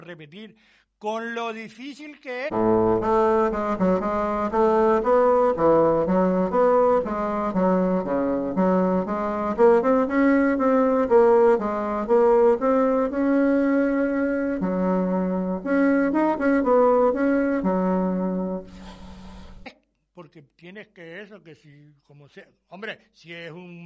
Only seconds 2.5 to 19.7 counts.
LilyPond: \new Staff \with { instrumentName = "bassoon" } { \time 4/4 \tempo 4 = 119 a,4 a4 gis8 fis8 gis4 | a4 b4 e4 fis4 | b4 gis4 fis4 cis4 | fis4 gis4 ais8 c'8 cis'4 |
c'4 ais4 gis4 ais4 | c'4 cis'2. | fis2 cis'4 dis'8 cis'8 | b4 cis'4 fis2 | }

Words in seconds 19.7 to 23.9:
es, porque tienes que eso, que si, como sea, hombre, si es un